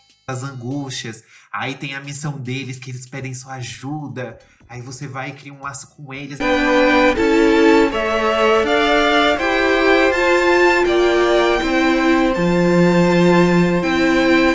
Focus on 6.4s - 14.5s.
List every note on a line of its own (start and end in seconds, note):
6.40 7.15 B3
6.40 7.14 D4
6.40 7.15 B4
6.40 7.14 G5
7.15 7.92 C#4
7.15 7.90 E4
7.15 7.89 A4
7.15 7.91 A5
7.90 8.63 A3
7.90 9.38 A4
7.90 8.65 C#5
7.90 8.66 E5
8.63 9.37 D4
8.63 9.36 D5
8.63 9.38 F5
9.36 10.10 E4
9.36 10.13 G4
9.36 10.84 C5
9.36 10.12 G5
10.10 10.84 F4
10.10 11.59 F4
10.10 10.84 A5
10.84 11.60 A#3
10.84 11.61 D5
10.84 12.32 G5
11.59 12.36 C4
11.59 12.33 E4
11.59 14.54 C5
12.34 13.83 F3
12.34 13.82 F4
12.34 13.82 A5
13.82 14.54 C4
13.82 14.54 E4
13.82 14.54 G5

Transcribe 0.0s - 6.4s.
as angústias. Aí tem a missão deles que eles pedem sua ajuda. Aí você vai e cria um laço com eles.